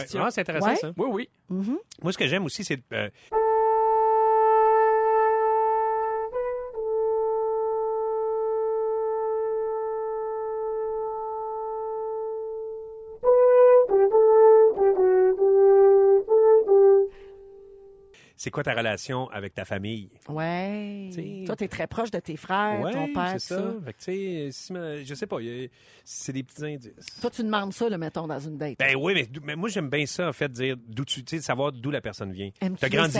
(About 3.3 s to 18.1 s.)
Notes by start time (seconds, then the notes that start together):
3.32 A4
6.32 B4
6.73 A4
13.23 B4
13.89 G4
14.10 A4
14.76 G4
14.95 F#4
15.37 G4
16.27 A4
16.66 G4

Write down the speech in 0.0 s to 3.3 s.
question. Ah, c'est intéressant, Ouais. ça. Oui, oui. Moi, ce que j'aime aussi, c'est euh,